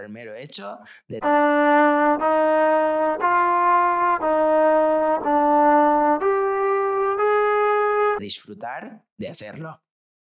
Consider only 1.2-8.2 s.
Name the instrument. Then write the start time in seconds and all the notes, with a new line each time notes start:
trombone
1.23 D4
2.19 D#4
3.21 F4
4.20 D#4
5.24 D4
6.20 G4
7.18 G#4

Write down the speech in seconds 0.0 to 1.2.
el mero hecho de